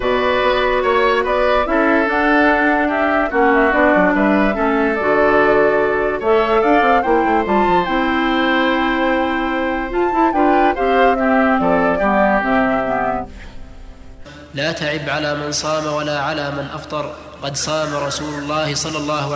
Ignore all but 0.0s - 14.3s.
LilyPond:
<<
  \new Staff \with { instrumentName = "flute" } { \time 4/4 \tempo 4 = 145 d''2 cis''4 d''4 | e''4 fis''2 e''4 | fis''8 e''8 d''4 e''2 | d''2. e''4 |
f''4 g''4 a''4 g''4~ | g''1 | a''4 g''4 f''4 e''4 | d''2 e''2 | }
  \new Staff \with { instrumentName = "oboe" } { \time 4/4 b'2 cis''4 b'4 | a'2. g'4 | fis'2 b'4 a'4~ | a'2. cis''4 |
d''4 c''2.~ | c''1~ | c''4 b'4 c''4 g'4 | a'4 g'2. | }
  \new Staff \with { instrumentName = "clarinet" } { \time 4/4 fis'1 | e'4 d'2. | cis'4 d'2 cis'4 | fis'2. a'4~ |
a'4 e'4 f'4 e'4~ | e'1 | f'8 e'8 f'4 g'4 c'4~ | c'4 b4 c'4 b4 | }
  \new Staff \with { instrumentName = "bassoon" } { \time 4/4 b,4 b4 ais4 b4 | cis'4 d'2. | ais4 b8 fis8 g4 a4 | d2. a4 |
d'8 c'8 ais8 a8 g8 f8 c'4~ | c'1 | f'8 e'8 d'4 c'2 | f4 g4 c2 | }
>>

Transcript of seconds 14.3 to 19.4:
لا تعب على من صام ولا على من أفطر. قد صام رسول الله صلى الله